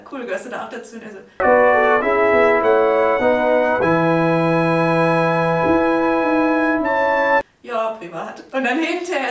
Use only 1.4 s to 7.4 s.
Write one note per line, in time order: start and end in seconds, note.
1.40 2.02 B3
1.40 2.00 F#4
1.40 1.74 B4
1.40 2.01 D5
1.74 2.02 A4
2.01 2.32 C#4
2.01 3.20 E4
2.01 2.62 G#4
2.01 2.61 E5
2.32 2.61 B3
2.61 3.19 A3
2.61 3.21 C#5
2.61 3.81 F#5
3.19 3.79 B3
3.19 3.80 D#4
3.19 6.82 B4
3.81 5.62 E3
3.81 7.41 E4
3.81 6.81 G#5
5.65 6.22 E4
6.22 6.80 D#4
6.80 7.40 C#4
6.80 7.41 C#5
6.80 7.41 A5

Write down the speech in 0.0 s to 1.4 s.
cool, gehörst du da auch dazu? Und er so,